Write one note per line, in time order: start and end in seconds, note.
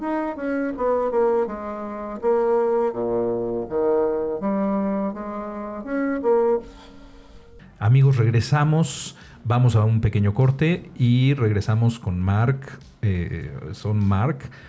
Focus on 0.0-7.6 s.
0.00 0.36 D#4
0.36 0.73 C#4
0.77 1.10 B3
1.10 1.46 A#3
1.46 2.20 G#3
2.21 2.92 A#3
2.92 3.66 A#2
3.69 4.40 D#3
4.40 5.13 G3
5.13 5.84 G#3
5.84 6.20 C#4
6.22 6.59 A#3